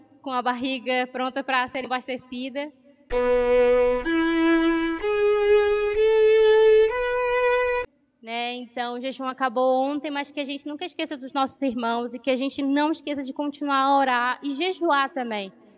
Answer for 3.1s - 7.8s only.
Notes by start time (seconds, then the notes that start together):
3.11 B3
4.04 E4
5.01 G#4
5.95 A4
6.89 B4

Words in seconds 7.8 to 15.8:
Né? Então, o jejum acabou ontem, mas que a gente nunca esqueça dos nossos irmãos e que a gente não esqueça de continuar a orar e jejuar também,